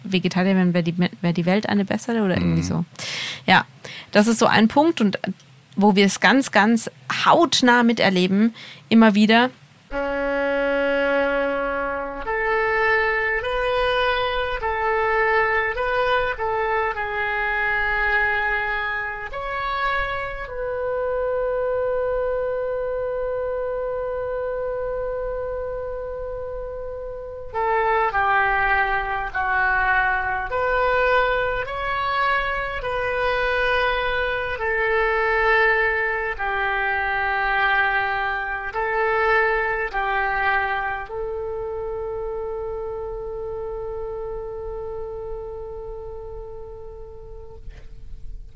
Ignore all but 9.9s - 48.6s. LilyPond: \new Staff \with { instrumentName = "oboe" } { \time 4/4 \tempo 4 = 51 cis'2 a'4 b'4 | a'4 b'8 a'8 gis'2 | cis''4 b'2.~ | b'2. a'8 g'8~ |
g'8 fis'4 b'4 cis''4 b'8~ | b'4 a'4. g'4.~ | g'8 a'4 g'4 a'4.~ | a'1 | }